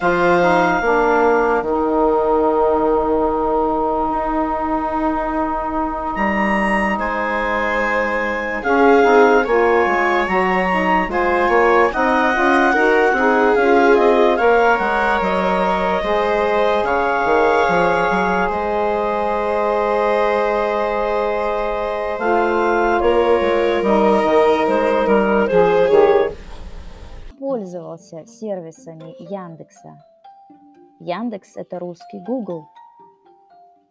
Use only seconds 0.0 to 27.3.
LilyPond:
<<
  \new Staff \with { instrumentName = "clarinet" } { \time 4/4 \tempo 4 = 73 f''2 g''2~ | g''2.~ g''8 ais''8~ | ais''8 gis''2 f''4 gis''8~ | gis''8 ais''4 gis''4 fis''4.~ |
fis''8 f''8 dis''8 f''8 fis''8 dis''4.~ | dis''8 f''2 dis''4.~ | dis''2. f''4 | cis''4 dis''4 c''8 ais'8 c''8 cis''8 | }
  \new Staff \with { instrumentName = "viola" } { \time 4/4 c''4 ais'2.~ | ais'1~ | ais'8 c''2 gis'4 cis''8~ | cis''4. c''8 cis''8 dis''4 ais'8 |
gis'4. cis''2 c''8~ | c''8 cis''2 c''4.~ | c''1 | ais'2. gis'4 | }
  \new Staff \with { instrumentName = "saxophone" } { \time 4/4 f'8 dis'8 d'4 dis'2~ | dis'1~ | dis'2~ dis'8 cis'8 dis'8 f'8~ | f'8 fis'8 dis'8 f'4 dis'8 f'8 fis'8 |
dis'8 f'4 ais'2 gis'8~ | gis'1~ | gis'2. f'4~ | f'4 dis'2 gis'8 g'8 | }
  \new Staff \with { instrumentName = "bassoon" } { \time 4/4 f4 ais4 dis2~ | dis4 dis'2~ dis'8 g8~ | g8 gis2 cis'8 c'8 ais8 | gis8 fis4 gis8 ais8 c'8 cis'8 dis'8 |
c'8 cis'8 c'8 ais8 gis8 fis4 gis8~ | gis8 cis8 dis8 f8 fis8 gis4.~ | gis2. a4 | ais8 gis8 g8 dis8 gis8 g8 f8 dis8 | }
>>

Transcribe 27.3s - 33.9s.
пользовался сервисами Яндекса. Яндекс– это русский Google.